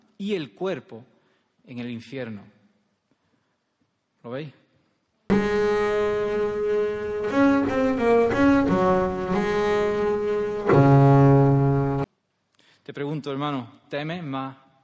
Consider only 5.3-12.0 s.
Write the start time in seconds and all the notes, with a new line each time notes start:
5.30 G#3
7.30 C#4
7.69 C4
7.98 A#3
8.33 C#4
8.68 F#3
9.33 G#3
10.72 C#3